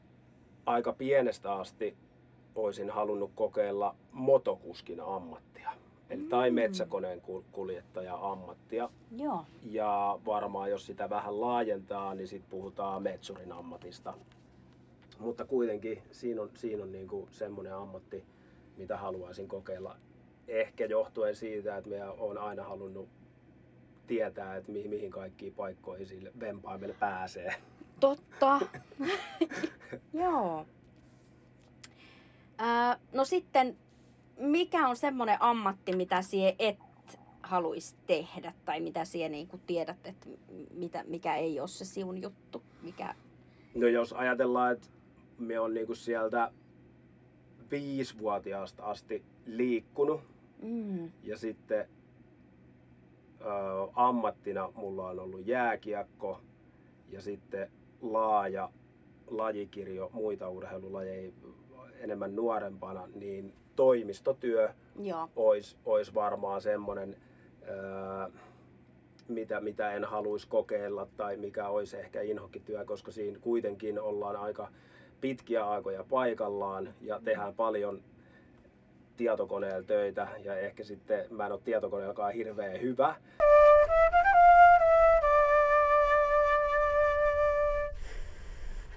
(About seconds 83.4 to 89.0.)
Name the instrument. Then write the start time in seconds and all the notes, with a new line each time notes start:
flute
83.40 D5
83.88 E5
84.11 F5
84.23 G5
84.33 F5
84.79 E5
85.21 D5